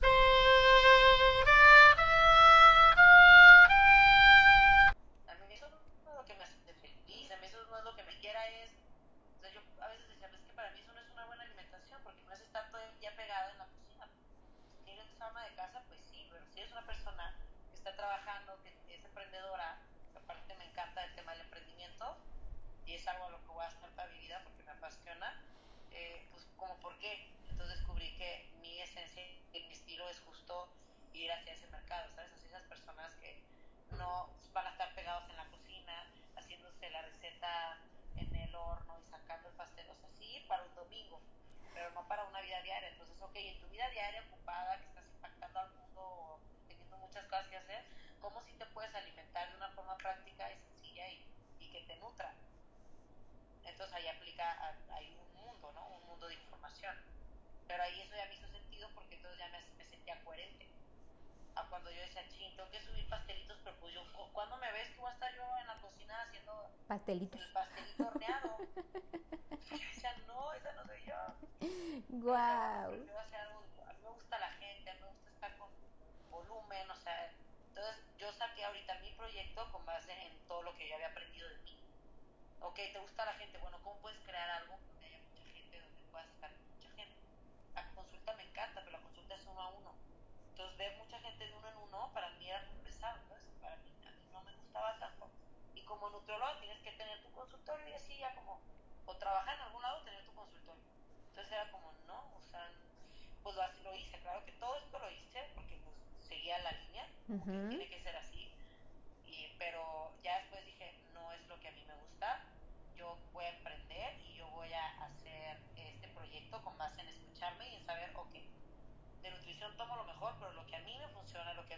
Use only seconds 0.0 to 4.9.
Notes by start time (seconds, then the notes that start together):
0.03 C5
1.45 D5
1.97 E5
2.96 F5
3.68 G5